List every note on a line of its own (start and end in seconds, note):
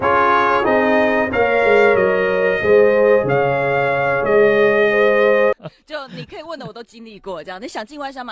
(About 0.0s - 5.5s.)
0.00 0.63 C#4
0.00 0.63 F4
0.00 1.29 G#4
0.00 0.65 C#5
0.63 1.31 C4
0.63 1.28 D#4
0.63 1.30 D#5
1.30 1.64 A#3
1.30 2.61 A#4
1.30 2.61 C#5
1.30 1.96 F5
1.64 1.94 G#3
1.94 2.60 F#3
1.94 3.26 D#5
2.61 3.23 G#3
2.61 5.53 G#4
2.61 3.25 C5
3.23 4.21 C#3
3.23 4.88 C#5
3.23 4.25 F5
4.23 5.53 G#3
4.23 5.53 D#5
4.90 5.53 C5